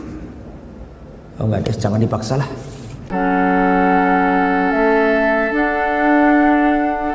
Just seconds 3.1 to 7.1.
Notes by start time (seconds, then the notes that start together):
3.10 F#3 C#4 A4 F#5
4.71 A3 E5
5.51 D4 F#5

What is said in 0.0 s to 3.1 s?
Oh enggak ada, jangan dipaksa lah.